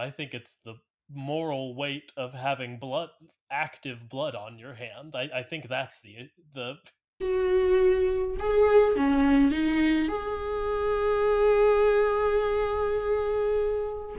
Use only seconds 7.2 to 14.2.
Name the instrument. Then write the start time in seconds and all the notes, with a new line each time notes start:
viola
7.20 F#4
8.39 G#4
8.96 C#4
9.51 D#4
10.08 G#4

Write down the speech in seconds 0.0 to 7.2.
I think it's the moral weight of having blood, active blood on your hand. I, I think that's the the